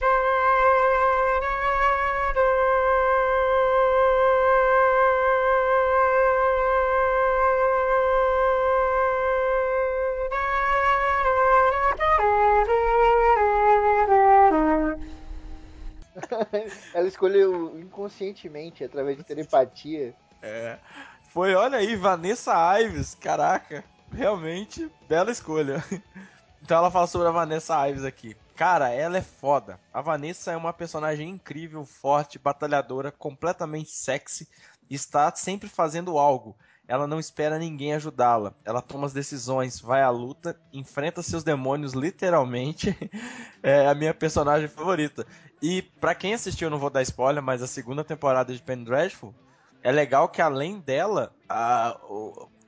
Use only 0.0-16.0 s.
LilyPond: \new Staff \with { instrumentName = "flute" } { \time 4/4 \tempo 4 = 128 c''2. cis''4~ | cis''4 c''2.~ | c''1~ | c''1~ |
c''1~ | c''2 cis''2 | c''4 cis''8 dis''8 gis'4 ais'4~ | ais'8 gis'4. g'4 dis'4 | }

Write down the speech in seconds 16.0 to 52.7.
Ela escolheu inconscientemente, através de telepatia. É. Foi, olha aí, Vanessa Ives, caraca, realmente bela escolha. Então ela fala sobre a Vanessa Ives aqui. Cara, ela é foda. A Vanessa é uma personagem incrível, forte, batalhadora, completamente sexy e está sempre fazendo algo. Ela não espera ninguém ajudá-la. Ela toma as decisões, vai à luta, enfrenta seus demônios literalmente. É a minha personagem favorita. E pra quem assistiu, eu não vou dar spoiler, mas a segunda temporada de Penny Dreadful, é legal que além dela, a- o,